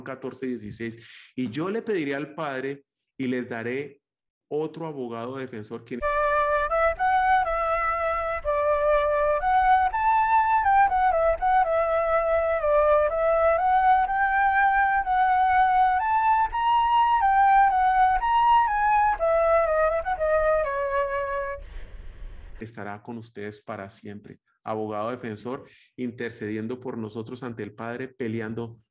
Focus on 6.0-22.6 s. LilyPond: \new Staff \with { instrumentName = "flute" } { \time 4/4 \tempo 4 = 123 d''4. e''8 fis''4 e''4~ | e''4 d''2 fis''4 | a''4. g''8 fis''8 e''8 fis''8 e''8~ | e''4. d''4 e''4 fis''8~ |
fis''8 g''2 fis''4.~ | fis''8 a''4 ais''4. g''4 | fis''4 ais''4 gis''4 e''4 | dis''8 e''16 fis''16 dis''4 cis''2 | }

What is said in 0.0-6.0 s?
14, 16. Y yo le pediré al Padre y les daré otro abogado defensor quien